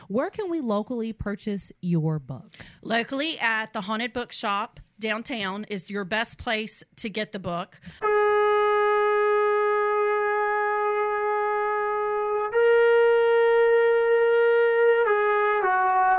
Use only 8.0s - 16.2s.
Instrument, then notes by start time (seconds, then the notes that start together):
trombone
8.02 G#4
12.51 A#4
15.06 G#4
15.62 F#4